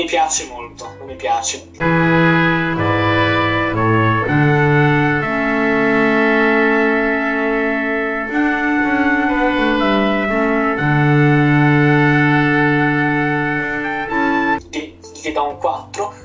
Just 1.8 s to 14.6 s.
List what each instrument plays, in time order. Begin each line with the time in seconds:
1.80 double bass E3, clarinet E4, oboe G#4, trumpet B4
2.76 double bass G#2, oboe B4, trumpet D5
3.74 double bass A2, oboe A4, trumpet C#5
4.26 double bass D3, clarinet D4, trumpet F#5
5.21 double bass A3, clarinet C#4, trumpet E5
8.29 double bass D4, clarinet D4, trumpet F#5
8.83 double bass C#4
9.28 double bass B3, oboe B4
9.57 double bass A3
9.79 double bass G3, trumpet E5
10.29 double bass A3, clarinet C#4, oboe A4
10.76 double bass D3, clarinet D4, trumpet F#5
13.59 double bass D4
13.83 trumpet G5
14.07 double bass C#4, clarinet E4, trumpet A5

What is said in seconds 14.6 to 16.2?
Gli, gli do un 4,